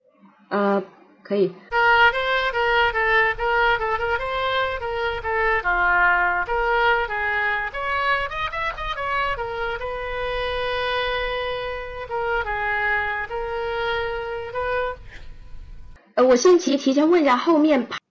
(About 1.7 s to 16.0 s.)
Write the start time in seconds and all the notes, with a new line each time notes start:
1.71 A#4
2.12 C5
2.53 A#4
2.93 A4
3.37 A#4
3.79 A4
3.99 A#4
4.18 C5
4.80 A#4
5.23 A4
5.63 F4
6.47 A#4
7.08 G#4
7.73 C#5
8.29 D#5
8.51 E5
8.76 D#5
8.95 C#5
9.37 A#4
9.79 B4
12.09 A#4
12.44 G#4
13.29 A#4
14.53 B4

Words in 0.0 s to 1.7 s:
呃可以。